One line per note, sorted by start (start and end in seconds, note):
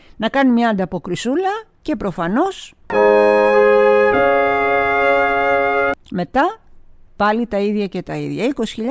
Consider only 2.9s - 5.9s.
2.90 4.11 G#3
2.90 3.52 D#4
2.90 4.13 C5
2.90 4.12 G#5
3.52 5.94 G#4
4.12 5.94 C#4
4.12 5.94 C#5
4.12 5.94 F5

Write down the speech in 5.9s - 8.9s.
μετά πάλι τα ίδια και τα ίδια, 20.000